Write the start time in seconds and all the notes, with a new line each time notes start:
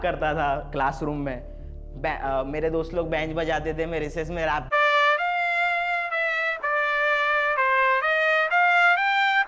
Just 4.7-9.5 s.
4.71 D5
5.18 F5
6.10 E5
6.62 D5
7.56 C5
8.01 D#5
8.50 F5
8.96 G5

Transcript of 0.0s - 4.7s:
करता था क्लासरूम में। अ, मेरे दोस्त लोग बेंच बजाते थे मैं रिसेस में रैप